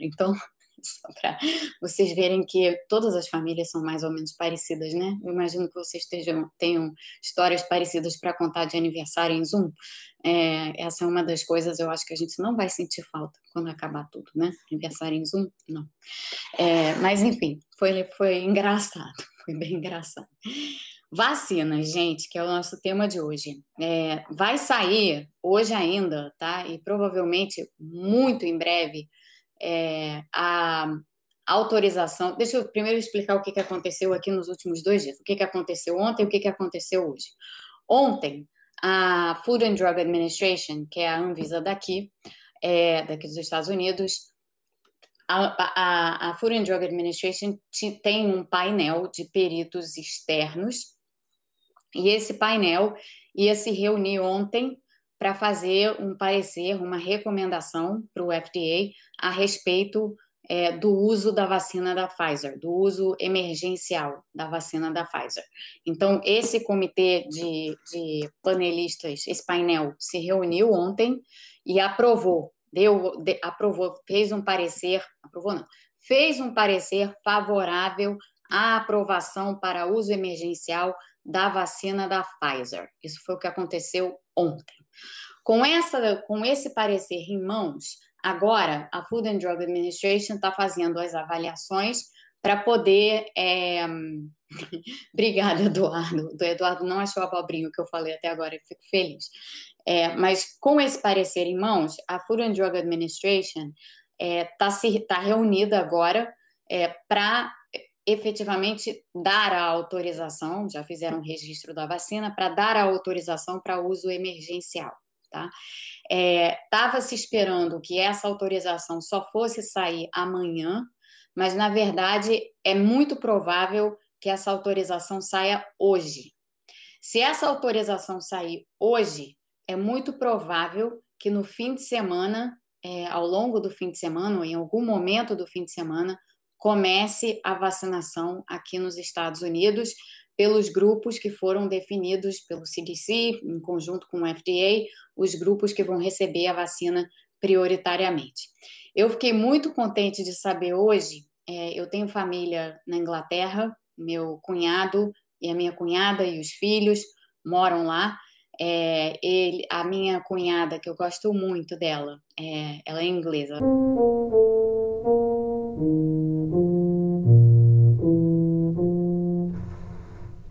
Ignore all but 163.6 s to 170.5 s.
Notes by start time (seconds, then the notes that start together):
163.60 C4
163.95 A#3
164.30 A3
165.03 A#3
165.76 D#3
166.52 F3
167.24 A#2
168.01 E3
168.76 F3